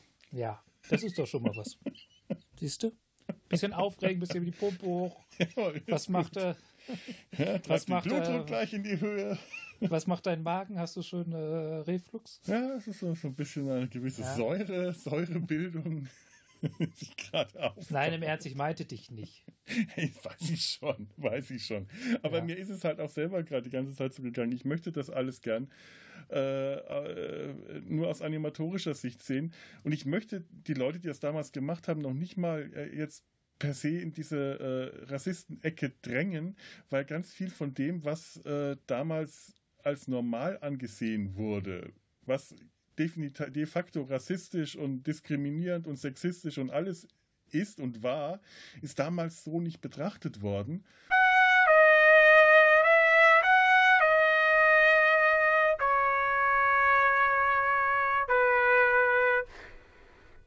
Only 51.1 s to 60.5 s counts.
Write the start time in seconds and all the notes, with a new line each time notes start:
51.10 F#5
51.66 D#5
52.83 E5
53.42 F#5
54.00 D#5
55.79 C#5
58.27 B4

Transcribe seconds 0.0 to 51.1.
Ja, das ist doch schon mal was. Siehst du? Bisschen aufregen, bisschen die Pumpe hoch. was macht er? Ja, was macht Blutdruck äh, gleich in die Höhe. Was macht dein Magen? Hast du schon äh, Reflux? Ja, es ist so, so ein bisschen eine gewisse ja. Säure, Säurebildung. sich gerade auf. Nein, im Ernst, ich meinte dich nicht. Hey, weiß ich schon, weiß ich schon. Aber ja. mir ist es halt auch selber gerade die ganze Zeit so gegangen. Ich möchte das alles gern äh, äh, nur aus animatorischer Sicht sehen. Und ich möchte die Leute, die das damals gemacht haben, noch nicht mal äh, jetzt per se in diese äh, Rassistenecke drängen, weil ganz viel von dem, was äh, damals als normal angesehen wurde, was de facto rassistisch und diskriminierend und sexistisch und alles ist und war, ist damals so nicht betrachtet worden.